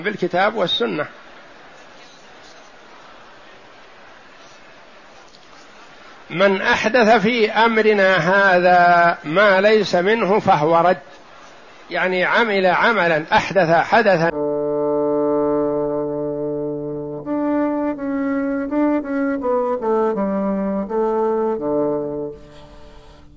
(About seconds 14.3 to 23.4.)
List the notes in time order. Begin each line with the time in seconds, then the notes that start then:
14.30 D3
17.23 D4
17.95 C#4
18.69 D4
19.02 C#4
19.40 B3
19.80 A3
20.14 G3
20.88 A3
21.58 D3